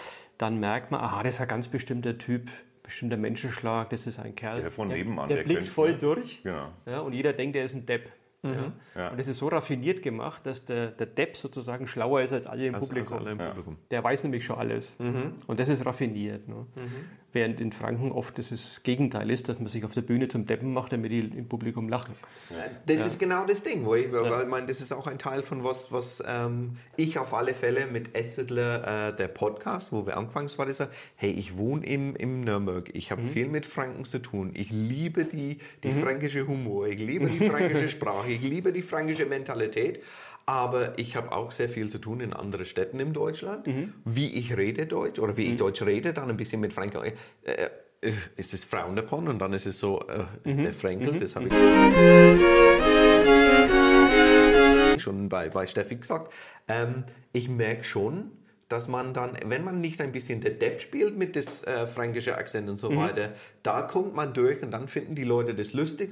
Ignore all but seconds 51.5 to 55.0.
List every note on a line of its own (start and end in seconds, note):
51.50 51.72 G#3
51.50 51.95 C4
51.50 51.92 D#4
51.50 51.73 G#4
51.72 51.94 G3
51.72 51.91 A#4
51.91 52.37 F3
51.91 52.80 F4
51.91 52.37 G#4
51.91 52.34 C5
52.37 52.78 A#3
52.37 52.80 A#4
52.37 52.79 C#5
52.78 53.21 C4
52.78 53.23 D#4
52.78 53.68 G#4
52.78 53.22 D#5
53.22 53.66 C#4
53.22 53.45 C#4
53.22 53.67 F5
53.45 53.67 C4
53.67 54.07 A#3
53.67 54.09 C#4
53.67 54.10 F#4
53.67 54.53 F#5
54.07 54.50 C4
54.07 54.53 D#4
54.07 54.95 G#4
54.53 54.77 C#4
54.53 54.95 C#4
54.53 54.75 F5
54.77 54.95 D#4
54.77 54.95 F#5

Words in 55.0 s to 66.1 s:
ich schon bei, bei Steffi gesagt. Ähm, ich merke schon, dass man dann, wenn man nicht ein bisschen der Depp spielt mit das äh, fränkische Akzent und so weiter, da kommt man durch und dann finden die Leute das lustig